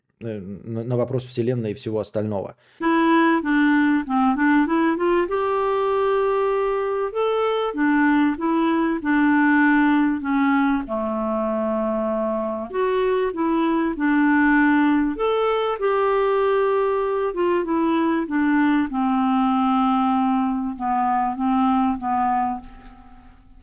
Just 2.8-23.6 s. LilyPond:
\new Staff \with { instrumentName = "clarinet" } { \time 4/4 \tempo 4 = 97 e'4 d'4 c'8 d'8 e'8 f'8 | g'2. a'4 | d'4 e'4 d'2 | cis'4 a2. |
fis'4 e'4 d'2 | a'4 g'2~ g'8 f'8 | e'4 d'4 c'2~ | c'4 b4 c'4 b4 | }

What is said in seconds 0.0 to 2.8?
э, на вопрос Вселенной и всего остального.